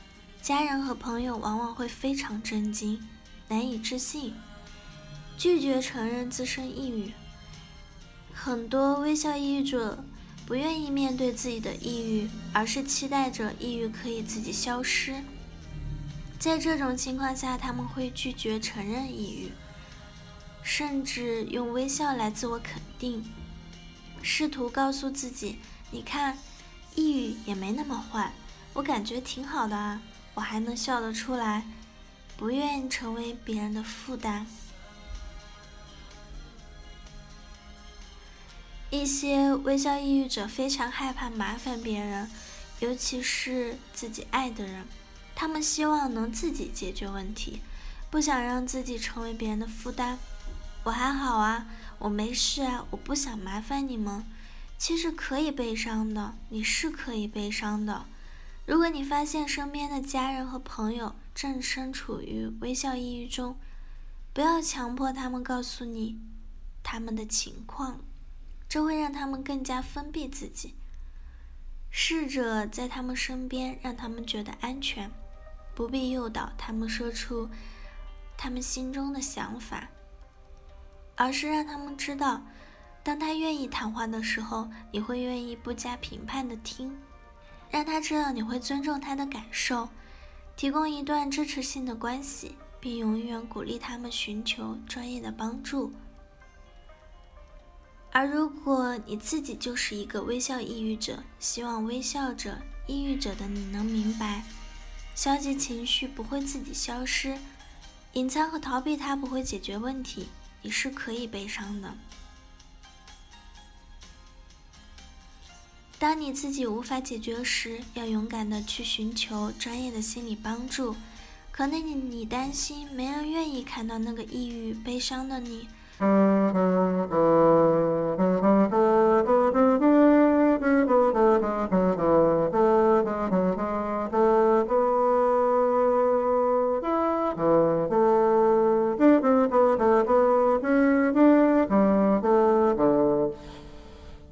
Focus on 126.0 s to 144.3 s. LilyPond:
\new Staff \with { instrumentName = "bassoon" } { \time 4/4 \tempo 4 = 111 g4 fis4 e2 | fis8 g8 a4 b8 c'8 d'4~ | d'8 cis'8 b8 a8 gis8 fis8 e4 | a4 gis8 fis8 gis4 a4 |
b1 | e'4 e4 a2 | d'8 c'8 b8 a8 b4 cis'4 | d'4 g4 a4 d4 | }